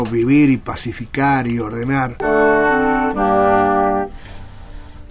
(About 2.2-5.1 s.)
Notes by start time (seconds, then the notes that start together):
2.20 D3 A3 F#4 A4
2.67 C4
3.12 G2 A#3 D4 G4